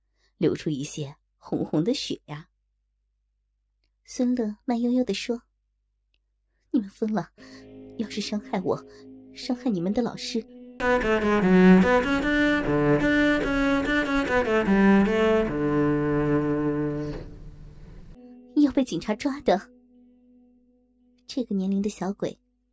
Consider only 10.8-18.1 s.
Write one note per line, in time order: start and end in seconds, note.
10.80 11.00 B3
11.02 11.21 A3
11.21 11.42 G#3
11.42 11.82 F#3
11.82 12.03 B3
12.04 12.22 C#4
12.22 12.63 D4
12.66 13.00 D3
13.00 13.41 D4
13.43 13.84 C#4
13.85 14.06 D4
14.06 14.26 C#4
14.28 14.45 B3
14.45 14.65 A3
14.66 15.05 G3
15.05 15.46 A3
15.48 17.11 D3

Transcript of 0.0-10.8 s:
流出一些红红的血呀。孙乐慢悠悠的说：“你们疯了！要是伤害我，伤害你们的老师，